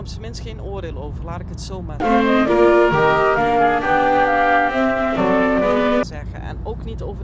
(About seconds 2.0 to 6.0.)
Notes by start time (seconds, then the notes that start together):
2.00 A3 C4 C5 F5
2.25 D#5
2.46 A#3 F4 A#4 D5
2.91 D#3 G4 D#5
3.35 A#3 D4 F5
3.59 G#4
3.81 B3 G4 G5
4.26 F5
4.68 C4 E5
5.15 F#3 A4 D5
5.60 G#3 B3 B4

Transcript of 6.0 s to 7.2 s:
zeggen. En ook niet over